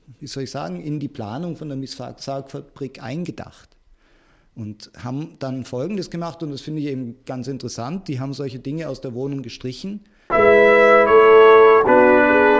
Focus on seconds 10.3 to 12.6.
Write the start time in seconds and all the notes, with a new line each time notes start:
10.30 G#3 E4 B4 E5
11.06 A3 A4 C#5
11.84 B3 D4 F#4 B4
12.27 G#4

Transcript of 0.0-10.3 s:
wie soll ich sagen, in die Planung von der Missfabrik eingedacht und haben dann Folgendes gemacht und das finde ich eben ganz interessant. Die haben solche Dinge aus der Wohnung gestrichen,